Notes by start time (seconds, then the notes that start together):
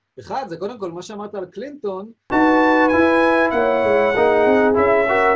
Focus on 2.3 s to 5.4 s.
2.30 D#4 F#4 B4 A5
2.88 E4 G#5
3.50 A#3 C#5 F#5
3.83 G#3
4.15 A#3 D#4 G#4
4.45 C4
4.74 C#4 E4 E5
5.08 F#4 A#4